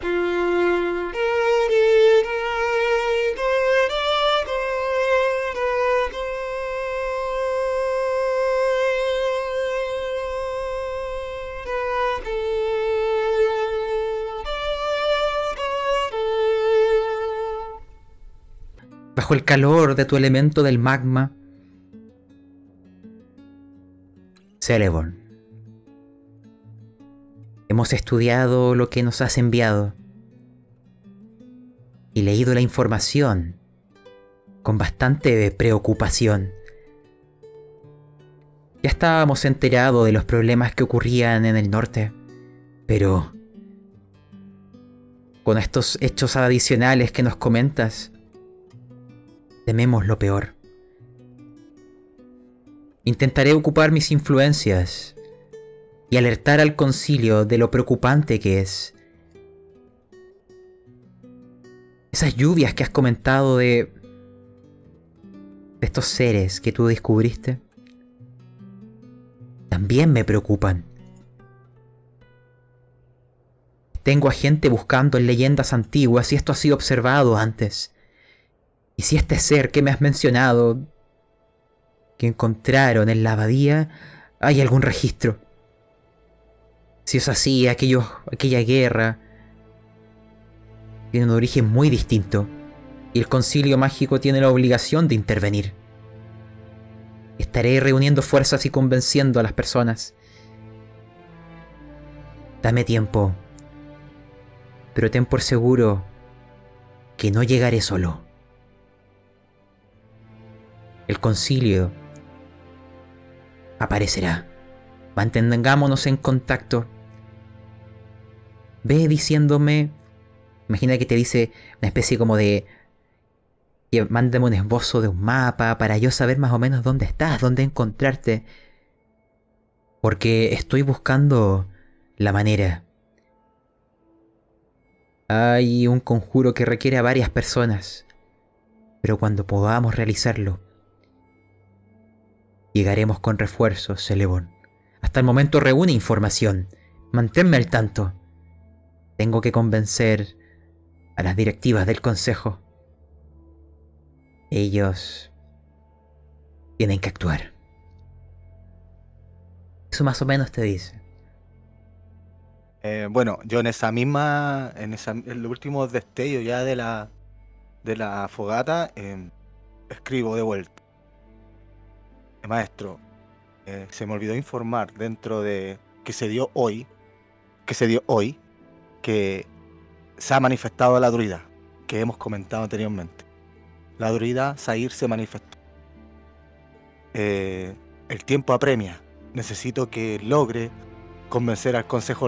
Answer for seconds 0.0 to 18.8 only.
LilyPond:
\new Staff \with { instrumentName = "violin" } { \time 4/4 \tempo 4 = 108 f'2 ais'4 a'4 | ais'2 c''4 d''4 | c''2 b'4 c''4~ | c''1~ |
c''1~ | c''4 b'4 a'2~ | a'2 d''2 | cis''4 a'2. | }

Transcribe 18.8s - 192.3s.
bajo el calor de tu elemento del magma. Celeborn. Hemos estudiado lo que nos has enviado y leído la información con bastante preocupación. Ya estábamos enterados de los problemas que ocurrían en el norte, pero con estos hechos adicionales que nos comentas, tememos lo peor. Intentaré ocupar mis influencias y alertar al concilio de lo preocupante que es. Esas lluvias que has comentado de, de estos seres que tú descubriste también me preocupan. Tengo a gente buscando en leyendas antiguas si esto ha sido observado antes. Y si este ser que me has mencionado, que encontraron en la abadía, hay algún registro. Si es así, aquello, aquella guerra tiene un origen muy distinto. Y el concilio mágico tiene la obligación de intervenir. Estaré reuniendo fuerzas y convenciendo a las personas. Dame tiempo. Pero ten por seguro que no llegaré solo. El concilio aparecerá. Mantengámonos en contacto. Ve diciéndome. Imagina que te dice una especie como de mándame un esbozo de un mapa para yo saber más o menos dónde estás, dónde encontrarte. Porque estoy buscando la manera. Hay un conjuro que requiere a varias personas, pero cuando podamos realizarlo, llegaremos con refuerzos, Celebon. Hasta el momento reúne información. Manténme al tanto. Tengo que convencer a las directivas del consejo. Ellos tienen que actuar. Eso más o menos te dice. Eh, bueno, yo en esa misma, en, esa, en los últimos destellos ya de la, de la fogata, eh, escribo de vuelta. Maestro, eh, se me olvidó informar dentro de que se dio hoy, que se dio hoy, que se ha manifestado la druida, que hemos comentado anteriormente. La druida Zair se manifestó. Eh, el tiempo apremia. Necesito que logre convencer al consejo